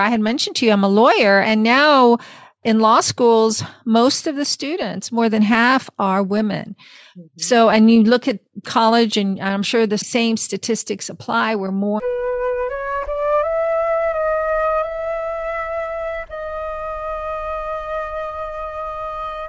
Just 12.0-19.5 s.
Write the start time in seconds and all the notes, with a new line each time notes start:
12.00 B4
12.69 C#5
13.07 D5
13.43 E5
14.13 D#5
14.82 E5
16.29 D#5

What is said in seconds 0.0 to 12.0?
I had mentioned to you I'm a lawyer and now in law schools, most of the students, more than half, are women. Mm-hmm. So, and you look at college, and I'm sure the same statistics apply where more